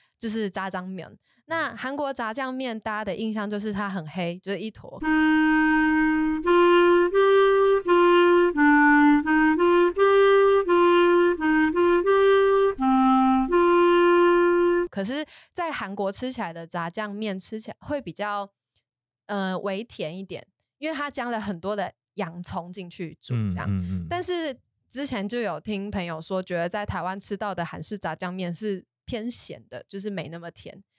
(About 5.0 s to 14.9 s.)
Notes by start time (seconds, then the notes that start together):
5.01 D#4
6.43 F4
7.10 G4
7.85 F4
8.53 D4
9.22 D#4
9.55 F4
9.96 G4
10.65 F4
11.36 D#4
11.72 F4
12.03 G4
12.78 C4
13.48 F4